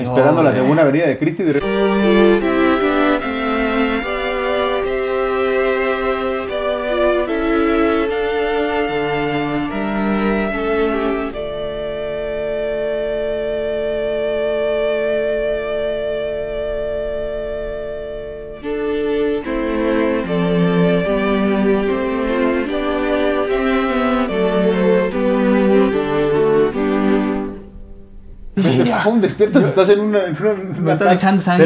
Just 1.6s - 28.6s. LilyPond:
<<
  \new Staff \with { instrumentName = "violin" } { \time 4/4 \tempo 4 = 74 d''4 e''4 f''2 | e''2 d''4 e''4 | f''2 e''2 | d''1~ |
d''1~ | d''4 a'4 c''4 d''4~ | d''4 c''4 d''4 e''4 | d''8 c''8 b'4 a'4 g'4 | }
  \new Staff \with { instrumentName = "violin" } { \time 4/4 ais'8 a'8 g'4 e''4 d''4 | c''2 d''4 a'4~ | a'2 ais'4 a'8 g'8 | f'1~ |
f'1~ | f'2 e'4 a'4 | g'4. f'8 g'2 | a'4 g'4. fis'8 d'4 | }
  \new Staff \with { instrumentName = "viola" } { \time 4/4 g'8 f'8 e'8 d'8 c'4 g'4~ | g'2~ g'8 f'8 e'4 | d'2. cis'4 | a1~ |
a1~ | a4 d'4 c'2 | b4 c'4 d'4 c'8 b8 | a4 b8. c'16 d'8 a8 b4 | }
  \new Staff \with { instrumentName = "cello" } { \time 4/4 g4 c'8 b8 a4 b4 | c'2 b4 cis'4 | d'4 d4 g4 a4 | d1~ |
d1~ | d2 a4 f4 | g4 a4 b4 c'4 | fis4 g4 d4 g4 | }
>>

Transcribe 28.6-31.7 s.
repente, ¡pum! despiertas, estás en una. En una, Me una están echando sangre.